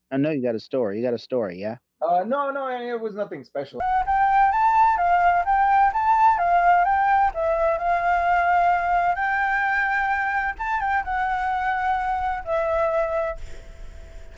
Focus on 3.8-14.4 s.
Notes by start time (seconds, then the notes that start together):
3.80 F#5
4.06 G5
4.51 A5
4.97 F5
5.45 G5
5.93 A5
6.38 F5
6.84 G5
7.34 E5
7.78 F5
9.15 G5
10.58 A5
10.80 G5
11.04 F#5
12.44 E5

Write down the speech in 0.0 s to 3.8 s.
i know you got a story you got a story yeah Uh, no, no, it was nothing special.